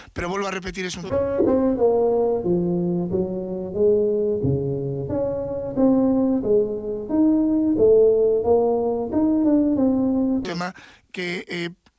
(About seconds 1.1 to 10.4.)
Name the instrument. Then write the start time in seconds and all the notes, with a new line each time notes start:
tuba
1.10 C#4
1.45 C4
1.77 A#3
2.44 F3
3.11 F#3
3.74 G#3
4.43 C#3
5.08 C#4
5.76 C4
6.43 G#3
7.09 D#4
7.78 A3
8.44 A#3
9.12 D#4
9.44 D4
9.75 C4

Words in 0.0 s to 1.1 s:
Pero vuelvo a repetir, es un mm.